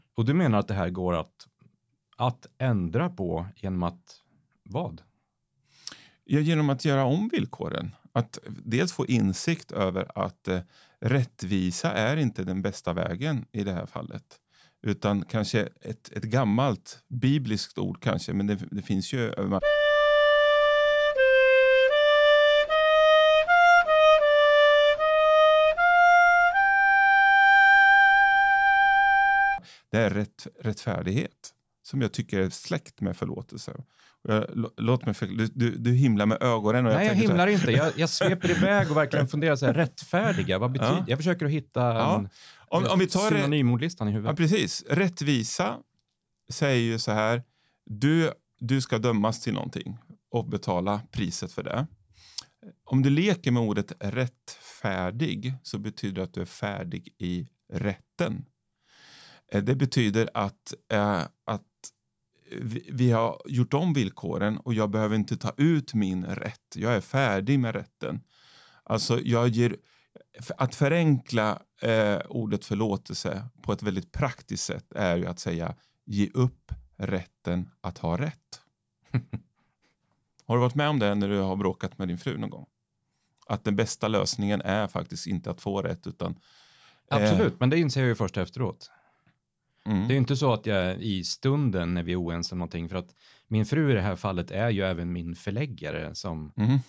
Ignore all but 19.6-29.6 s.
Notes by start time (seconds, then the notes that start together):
19.62 D5
21.15 C5
21.89 D5
22.68 D#5
23.46 F5
23.85 D#5
24.19 D5
24.97 D#5
25.76 F5
26.52 G5